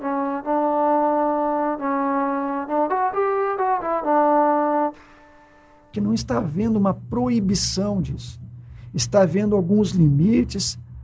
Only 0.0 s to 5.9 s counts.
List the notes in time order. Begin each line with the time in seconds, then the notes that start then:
0.00 C#4
0.44 D4
1.78 C#4
2.67 D4
2.89 F#4
3.13 G4
3.58 F#4
3.81 E4
4.03 D4